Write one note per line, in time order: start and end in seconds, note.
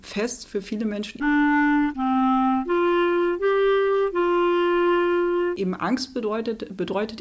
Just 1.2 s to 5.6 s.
1.20 1.93 D4
1.95 2.65 C4
2.65 3.39 F4
3.39 4.12 G4
4.12 5.56 F4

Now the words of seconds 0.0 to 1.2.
Fest für viele Menschen